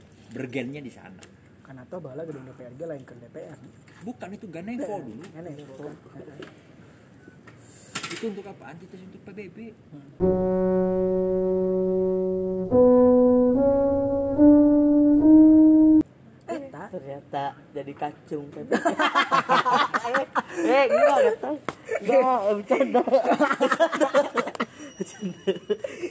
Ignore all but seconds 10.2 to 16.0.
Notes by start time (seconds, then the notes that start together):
10.20 F#3
12.71 B3
13.54 C#4
14.36 D4
15.20 D#4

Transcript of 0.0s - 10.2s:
bergennya di sana karena tuh bala gedung DPRG lain ke DPR bukan itu ganeko dulu. Ini itu untuk apa antites untuk PBB